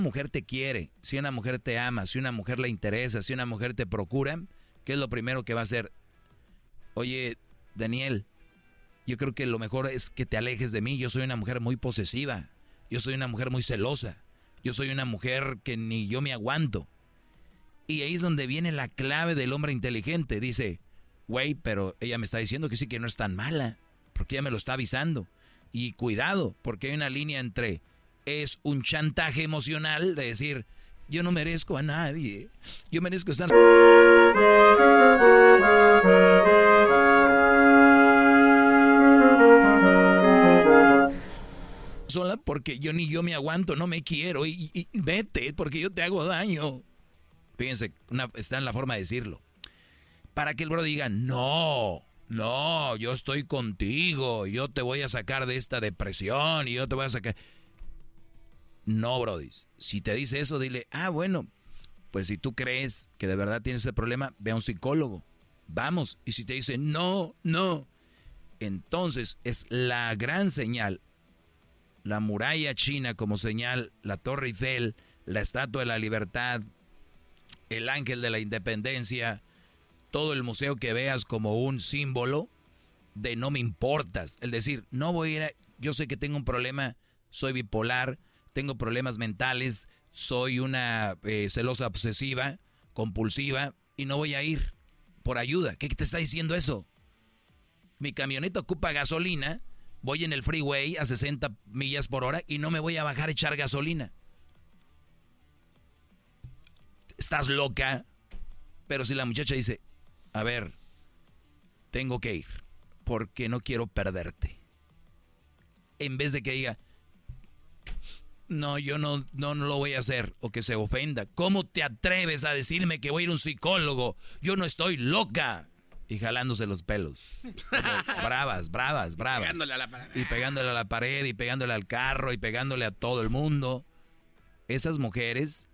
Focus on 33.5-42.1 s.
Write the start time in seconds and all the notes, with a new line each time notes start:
33.50 A#3 F4 A#4 C#5
34.32 G#3 G#4 C5 D#5
34.76 C#4 C#5 F5
34.98 C4
35.17 A#3 F#4 F#5
35.58 G#3 G#4 F5
36.02 F#3 A#4 D#5
36.42 G#3 G#4 C5
36.86 C#3 C#5 F5
37.28 C#4 G#4
38.97 C#4
39.18 C4
39.37 A#3 A#4
39.63 G#3
39.80 F#3 D#5
40.21 C4 G#4
40.41 F3
40.61 D#3 C#4
40.68 F5
40.88 C#3